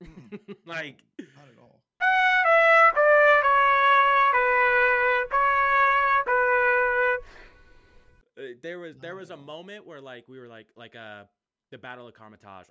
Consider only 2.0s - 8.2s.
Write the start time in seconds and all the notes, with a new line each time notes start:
2.00 F#5
2.44 E5
2.95 D5
3.42 C#5
4.33 B4
5.31 C#5
6.27 B4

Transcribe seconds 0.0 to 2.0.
Like Not at all.